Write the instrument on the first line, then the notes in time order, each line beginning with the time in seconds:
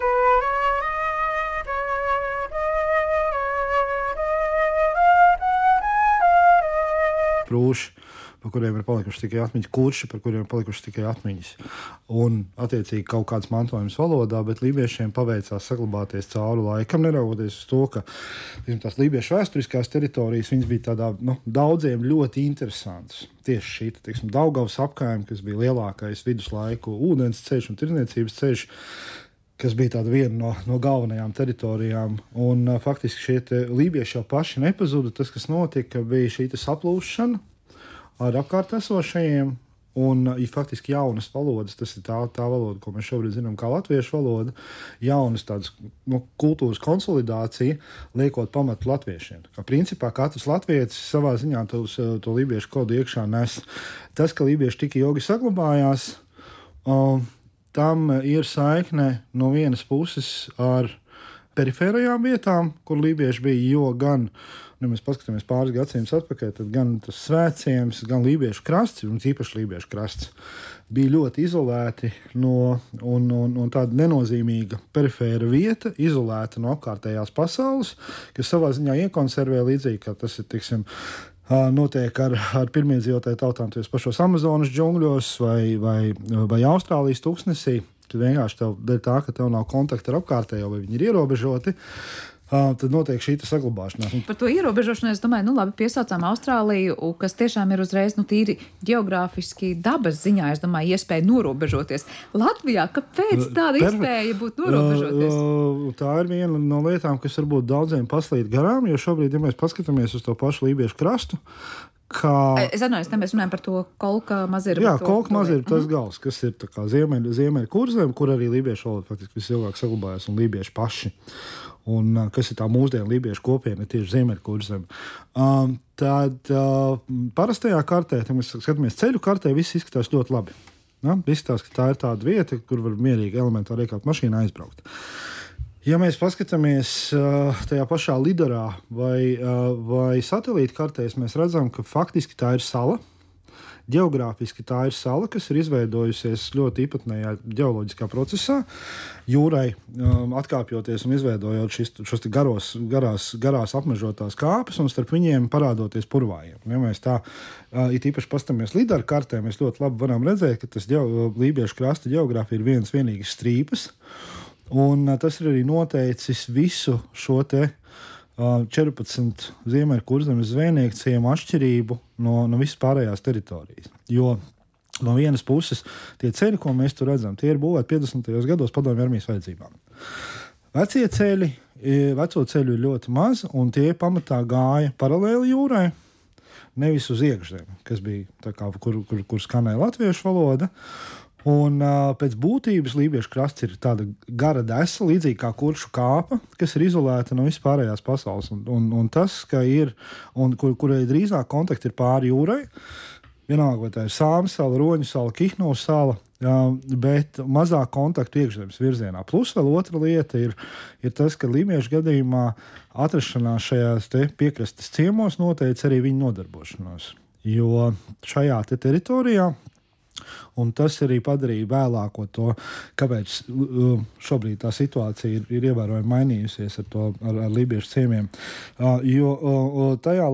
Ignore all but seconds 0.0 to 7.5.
flute
0.00 B4
0.40 C#5
0.81 D#5
1.66 C#5
2.50 D#5
3.31 C#5
4.15 D#5
4.94 F5
5.39 F#5
5.80 G#5
6.21 F5
6.61 D#5